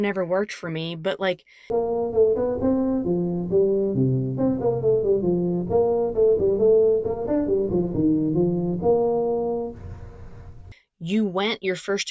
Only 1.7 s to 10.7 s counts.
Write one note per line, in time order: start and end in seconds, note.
1.70 2.13 A#3
2.13 2.35 A3
2.35 2.58 B3
2.61 3.04 C4
3.04 3.49 F3
3.50 3.94 G3
3.94 4.37 C3
4.37 4.59 C4
4.60 4.82 A#3
4.82 5.03 A3
5.03 5.22 G3
5.22 5.66 F3
5.69 6.14 A#3
6.14 6.36 A3
6.38 6.58 G3
6.58 7.03 A3
7.04 7.26 A#3
7.27 7.47 D4
7.47 7.69 G3
7.70 7.93 F3
7.94 8.34 D#3
8.34 8.78 F3
8.82 9.71 A#3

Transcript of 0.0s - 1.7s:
never worked for me, but like